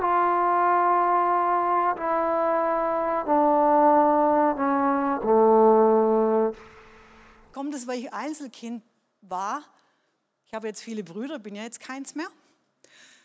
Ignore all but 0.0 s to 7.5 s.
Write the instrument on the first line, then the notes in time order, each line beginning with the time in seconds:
trombone
0.00 F4
1.96 E4
3.25 D4
4.55 C#4
5.23 A3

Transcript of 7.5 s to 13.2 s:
kommt es, weil ich Einzelkind war ich habe jetzt viele Brüder, bin ja jetzt keins mehr.